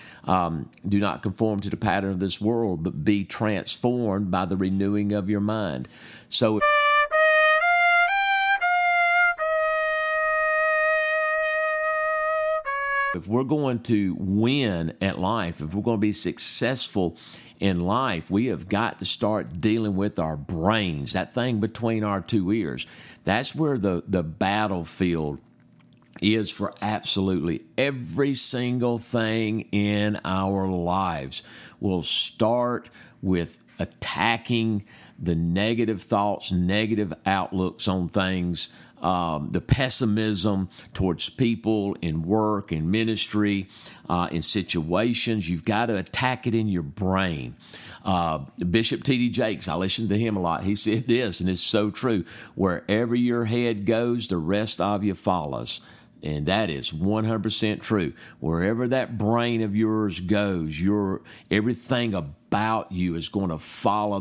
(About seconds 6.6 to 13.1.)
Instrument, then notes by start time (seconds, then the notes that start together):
trumpet
6.60 D5
7.11 D#5
7.60 F5
8.07 G5
8.60 F5
9.38 D#5
12.64 C#5